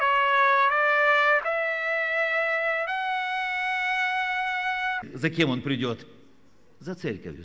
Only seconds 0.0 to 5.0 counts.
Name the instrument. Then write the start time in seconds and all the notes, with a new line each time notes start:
trumpet
0.00 C#5
0.69 D5
1.44 E5
2.87 F#5